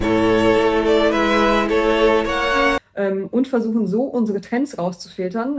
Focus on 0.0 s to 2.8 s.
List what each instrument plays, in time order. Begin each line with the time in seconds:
0.00 cello A2, viola E4, violin A4 C#5
0.57 cello A3
0.86 violin D5
1.10 cello G#3, violin B4 E5
1.68 cello A3, violin A4 C#5
2.24 cello A#3, violin C#5 F#5
2.52 viola C#4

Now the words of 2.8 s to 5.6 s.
Ähm, und versuchen so unsere Trends rauszufiltern.